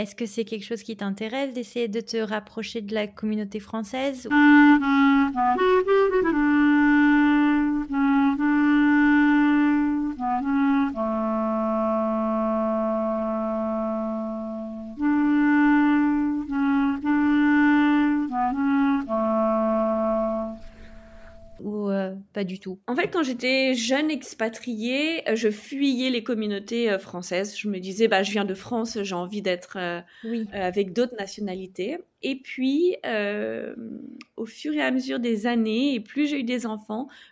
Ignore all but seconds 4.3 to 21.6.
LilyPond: \new Staff \with { instrumentName = "clarinet" } { \time 4/4 \tempo 4 = 118 d'4 cis'4 b8 fis'8 g'8 fis'16 e'16 | d'2. cis'4 | d'2.~ d'8 b8 | cis'4 a2.~ |
a1~ | a4 d'2. | cis'4 d'2~ d'8 b8 | cis'4 a2. | }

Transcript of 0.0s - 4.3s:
est-ce que c'est quelque chose qui t'intéresse d'essayer de te rapprocher de la communauté française